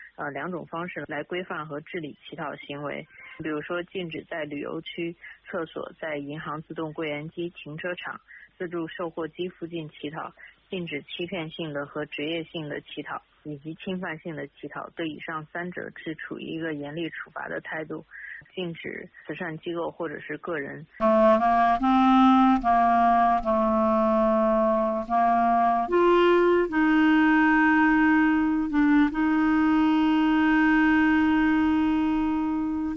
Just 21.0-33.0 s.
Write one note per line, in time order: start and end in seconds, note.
21.00 21.39 A3
21.39 21.79 A#3
21.80 22.61 C4
22.61 23.43 A#3
23.43 25.05 A3
25.08 25.88 A#3
25.88 26.69 F4
26.69 28.69 D#4
28.69 29.10 D4
29.11 32.96 D#4